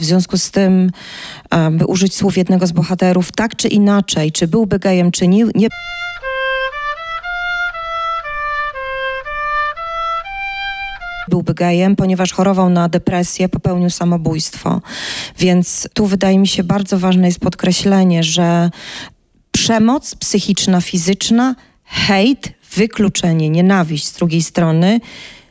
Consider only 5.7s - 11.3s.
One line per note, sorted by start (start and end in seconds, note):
5.70 6.19 F5
6.22 6.71 C5
6.71 6.95 D5
6.95 7.20 E5
7.22 7.72 F5
7.72 8.23 E5
8.23 8.73 D5
8.73 9.24 C5
9.24 9.75 D5
9.75 10.24 E5
10.24 10.99 G5
10.99 11.25 F5